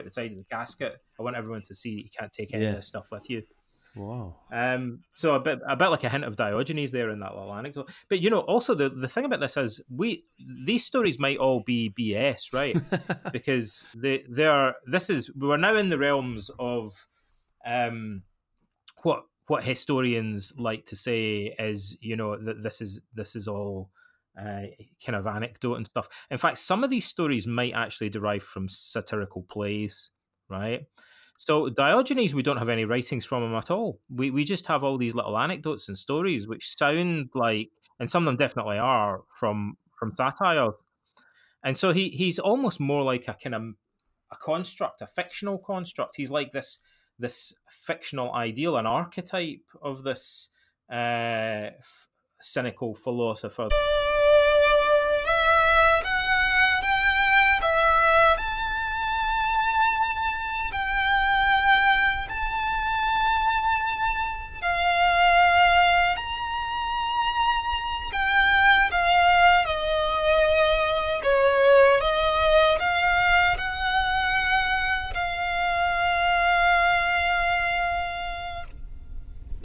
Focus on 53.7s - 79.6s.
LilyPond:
\new Staff \with { instrumentName = "violin" } { \time 4/4 \tempo 4 = 77 d''2 e''4 fis''4 | g''4 e''4 a''2~ | a''4 g''2 a''4~ | a''2 f''2 |
ais''2~ ais''8 g''4 f''8~ | f''8 dis''2 cis''4 dis''8~ | dis''8 f''4 fis''2 f''8~ | f''1 | }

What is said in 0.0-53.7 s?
out the side of the casket. I want everyone to see that you can't take any yeah. of this stuff with you." Wow. Um, so a bit, a bit like a hint of Diogenes there in that little anecdote. But you know, also the, the thing about this is we these stories might all be BS, right? because they they are. This is we're now in the realms of um, what what historians like to say is you know that this is this is all uh, kind of anecdote and stuff. In fact, some of these stories might actually derive from satirical plays, right? So Diogenes, we don't have any writings from him at all. We we just have all these little anecdotes and stories which sound like, and some of them definitely are from from satires. And so he he's almost more like a kind of a construct, a fictional construct. He's like this this fictional ideal, an archetype of this uh, f- cynical philosopher